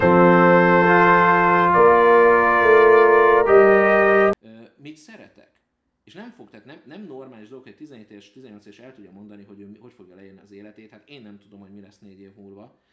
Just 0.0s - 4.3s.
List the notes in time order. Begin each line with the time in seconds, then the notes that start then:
0.00 F3 C4 A4 C5
0.86 F4
1.73 A#3 A#4 D5
2.62 A3
3.45 G3 G4 D#5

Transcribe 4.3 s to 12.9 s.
mit szeretek, és nem fog, tehát nem, nem normális dolog, hogy 17 és 18 és el tudja mondani, hogy ő hogy fogja leírni az életét. Hát én nem tudom, hogy mi lesz négy év múlva.